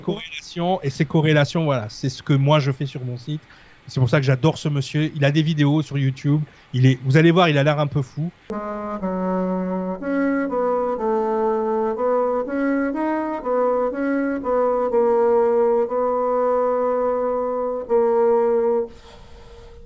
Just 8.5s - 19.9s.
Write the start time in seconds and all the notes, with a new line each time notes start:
8.50 G#3
9.00 F#3
10.00 C#4
10.49 B3
10.97 A3
11.95 B3
12.46 C#4
12.93 D#4
13.42 B3
13.91 C#4
14.42 B3
14.90 A#3
15.87 B3
17.88 A#3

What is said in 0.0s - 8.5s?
corrélations et ces corrélations, voilà, c'est ce que moi je fais sur mon site. C'est pour ça que j'adore ce monsieur. Il a des vidéos sur YouTube. Il est, vous allez voir, il a l'air un peu fou.